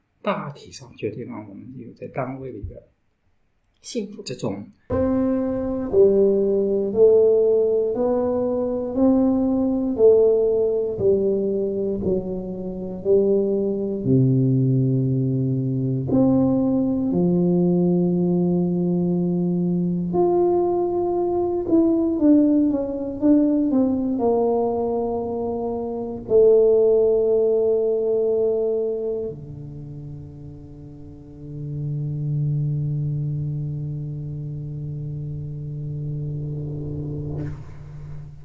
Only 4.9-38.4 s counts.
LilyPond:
\new Staff \with { instrumentName = "tuba" } { \time 4/4 \tempo 4 = 59 c'4 g4 a4 b4 | c'4 a4 g4 fis4 | g4 c2 c'4 | f2. f'4~ |
f'8 e'8 d'8 cis'8 d'8 c'8 ais4~ | ais4 a2. | d1~ | d1 | }